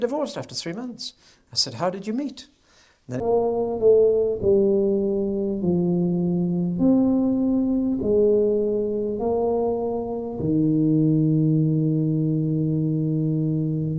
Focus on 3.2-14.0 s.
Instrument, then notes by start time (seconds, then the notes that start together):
tuba
3.20 A#3
3.79 A3
4.42 G3
5.62 F3
6.78 C4
8.02 G#3
9.19 A#3
10.39 D#3